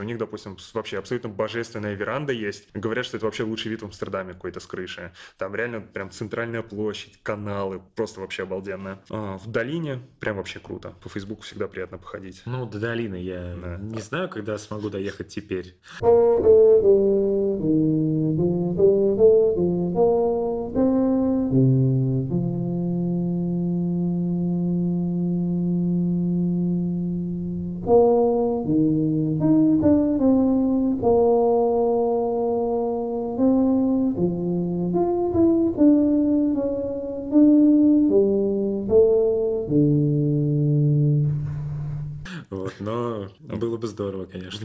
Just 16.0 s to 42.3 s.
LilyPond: \new Staff \with { instrumentName = "tuba" } { \time 4/4 \tempo 4 = 76 ais8 a8 g4 dis4 f8 g8 | a8 f8 ais4 c'4 c4 | f1~ | f2. ais4 |
dis4 dis'8 d'8 c'4 ais4~ | ais2 c'4 f4 | f'8 e'8 d'4 cis'4 d'4 | g4 a4 d2 | }